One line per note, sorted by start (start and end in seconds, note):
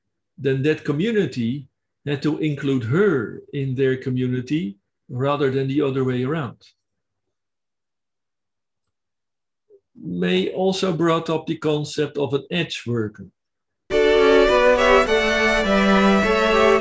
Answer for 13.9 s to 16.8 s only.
13.90 14.18 D4
13.90 14.76 F#4
13.90 14.47 A4
13.90 14.77 D5
14.18 14.47 C#4
14.47 15.05 B3
14.47 14.75 B4
14.75 15.05 G4
14.75 15.05 C#5
14.75 15.06 E5
15.05 15.63 A3
15.05 15.64 A4
15.05 16.22 D5
15.05 15.64 F#5
15.64 16.22 G3
15.64 16.23 B4
15.64 16.80 E5
16.22 16.80 A3
16.22 16.52 A4
16.22 16.80 C#5
16.52 16.80 G4